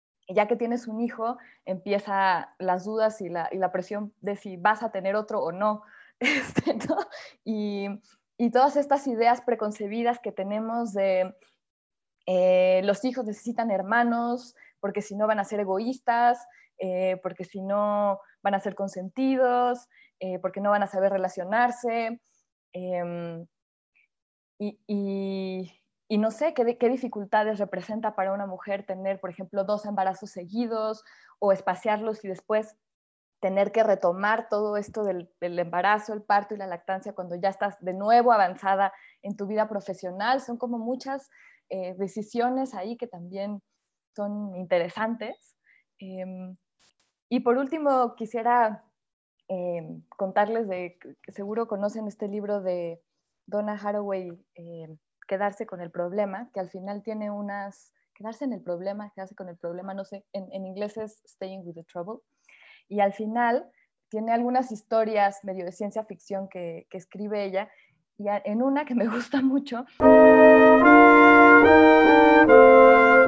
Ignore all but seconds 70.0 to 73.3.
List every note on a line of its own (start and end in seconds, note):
70.00 70.82 C4
70.00 70.80 D#4
70.00 70.81 A4
70.00 70.84 D#5
70.80 71.64 D4
70.80 71.62 F4
70.80 72.46 A#4
70.80 71.64 F5
71.64 72.05 D#4
71.64 72.45 D#4
71.64 72.46 G5
72.06 72.47 D4
72.45 73.27 A3
72.45 73.27 C4
72.45 73.27 C5
72.45 73.27 F5